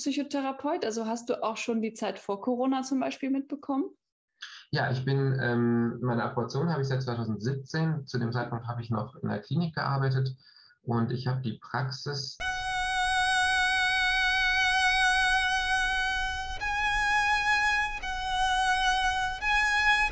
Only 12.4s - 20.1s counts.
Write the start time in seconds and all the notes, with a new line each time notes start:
12.40 F#5
16.60 G#5
18.02 F#5
19.40 G#5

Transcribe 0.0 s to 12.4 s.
Psychotherapeut? Also hast du auch schon die Zeit vor Corona zum Beispiel mitbekommen? Ja, ich bin, ähm, meine Approbation habe ich seit 2017. Zu dem Zeitpunkt habe ich noch in der Klinik gearbeitet und ich habe die Praxis